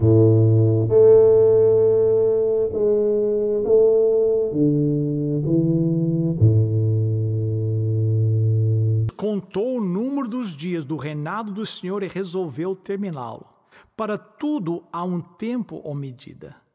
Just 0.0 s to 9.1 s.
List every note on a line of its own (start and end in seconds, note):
0.00 0.88 A2
0.88 2.70 A3
2.73 3.64 G#3
3.64 4.52 A3
4.52 5.43 D3
5.45 6.36 E3
6.39 9.09 A2